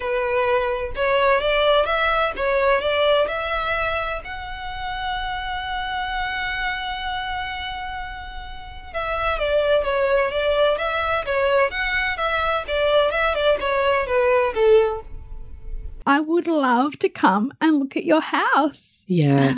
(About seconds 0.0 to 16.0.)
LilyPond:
\new Staff \with { instrumentName = "violin" } { \time 4/4 \tempo 4 = 128 b'2 cis''4 d''4 | e''4 cis''4 d''4 e''4~ | e''4 fis''2.~ | fis''1~ |
fis''2. e''4 | d''4 cis''4 d''4 e''4 | cis''4 fis''4 e''4 d''4 | e''8 d''8 cis''4 b'4 a'4 | }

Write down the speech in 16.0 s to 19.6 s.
I would love to come and look at your house. Yeah.